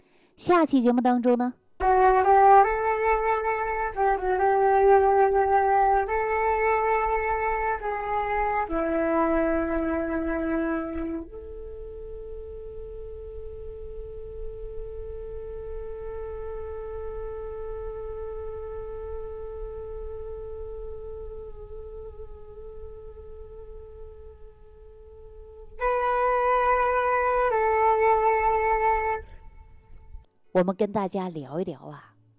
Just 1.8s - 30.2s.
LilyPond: \new Staff \with { instrumentName = "flute" } { \time 4/4 \tempo 4 = 70 fis'8 g'8 a'4. g'16 fis'16 g'4~ | g'4 a'2 gis'4 | e'2. a'4~ | a'1~ |
a'1~ | a'1~ | a'1 | b'2 a'2 | }